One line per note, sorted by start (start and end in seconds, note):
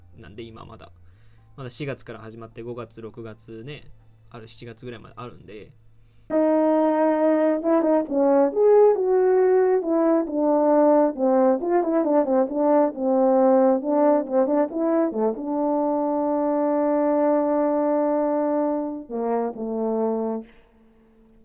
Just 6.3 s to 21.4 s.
6.30 7.62 D#4
7.62 7.81 E4
7.81 8.03 D#4
8.08 8.52 C#4
8.52 8.95 G#4
8.95 9.82 F#4
9.82 10.26 E4
10.27 11.15 D4
11.15 11.59 C4
11.61 11.83 F4
11.83 12.04 E4
12.04 12.25 D4
12.25 12.47 C4
12.49 12.93 D4
12.95 13.81 C4
13.81 14.25 D4
14.26 14.46 C4
14.46 14.68 D4
14.70 15.12 E4
15.12 15.34 A3
15.36 19.09 D4
19.09 19.53 A#3
19.55 20.43 A3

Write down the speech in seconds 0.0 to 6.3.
なんで今まだ。まだ4月から始まって5月6月ね ある7月ぐらいまであるんで